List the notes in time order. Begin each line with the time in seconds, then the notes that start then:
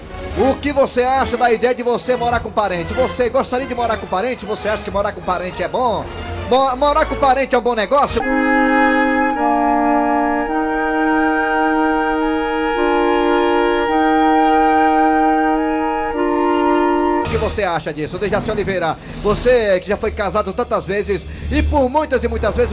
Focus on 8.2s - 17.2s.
8.20 C4 D#4 G#4 G#5
9.34 A#3 D4 A#4
10.46 D#4 G5
12.20 G#5
12.74 D4 F4
13.86 D#4 G5
15.56 G#5
16.12 D4 F4 A#5